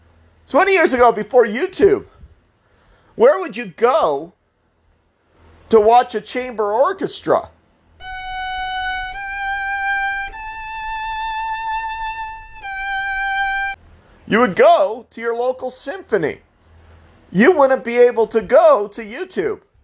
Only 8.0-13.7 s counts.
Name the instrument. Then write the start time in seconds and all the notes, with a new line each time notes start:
violin
8.00 F#5
9.13 G5
10.32 A5
12.62 G5